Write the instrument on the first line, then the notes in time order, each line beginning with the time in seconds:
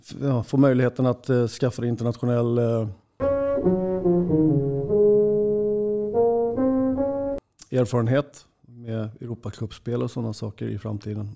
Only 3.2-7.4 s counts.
tuba
3.20 C#4
3.64 F#3
4.03 F3
4.29 D#3
4.47 C#3
4.88 G#3
6.13 A#3
6.56 C4
6.95 C#4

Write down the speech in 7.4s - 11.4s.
erfarenhet. med Europacupspel och sådana saker i framtiden.